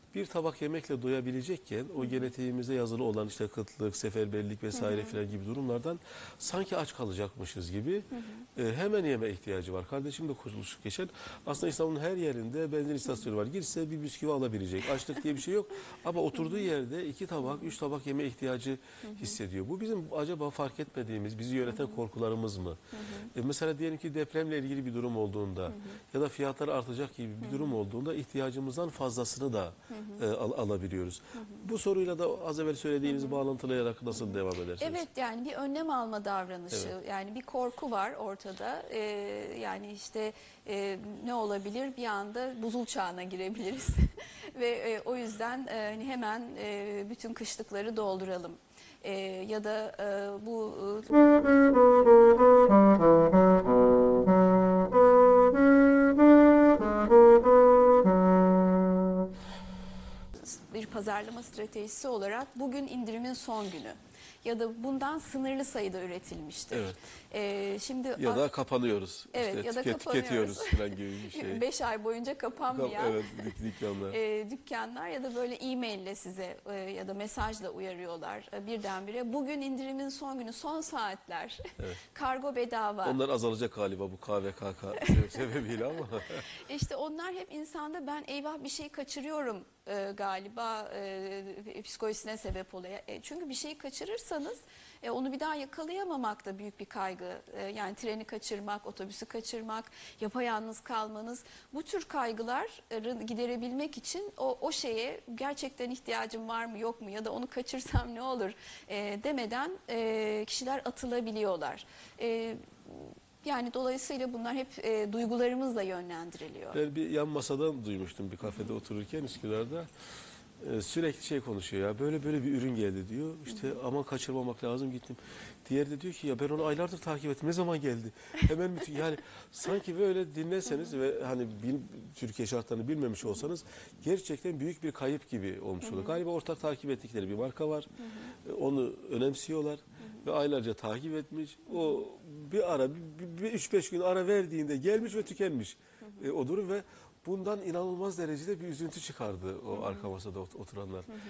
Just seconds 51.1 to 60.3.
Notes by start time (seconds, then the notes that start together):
51.10 D4
51.42 C#4
51.72 B3
52.04 A#3
52.36 B3
52.68 G3
52.97 E3
53.30 F#3
53.63 B2
54.25 F#3
54.91 B3
55.52 C#4
56.16 D4
56.78 G#3
57.08 A#3
57.42 B3
58.03 F#3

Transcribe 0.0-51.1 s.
bir tabak yemekle doyabilecekken o genetiğimizde yazılı olan işte kıtlık, seferberlik vesaire filan gibi durumlardan sanki aç kalacakmışız gibi e, hemen yeme ihtiyacı var. Kardeşim de kurtuluş geçen aslında İstanbul'un her yerinde benzin istasyonu var. Girse bir bisküvi alabilecek. Açlık diye bir şey yok. Ama oturduğu yerde iki tabak, üç tabak yeme ihtiyacı hissediyor. Bu bizim acaba fark etmediğimiz, bizi yöneten korkularımız mı? E, mesela diyelim ki depremle ilgili bir durum olduğunda ya da fiyatlar artacak gibi bir durum olduğunda ihtiyacımızdan fazlasını da e, al- alabiliyoruz. Bu soruyla da az evvel söylediğinizi bağlantılayarak nasıl devam edersiniz? Evet yani bir önlem alma davranışı yani bir korku var ortada Ee, yani işte e, ne olabilir bir anda buzul çağına girebiliriz ve e, o yüzden e, hani hemen e, bütün kışlıkları dolduralım. E, ya da e, bu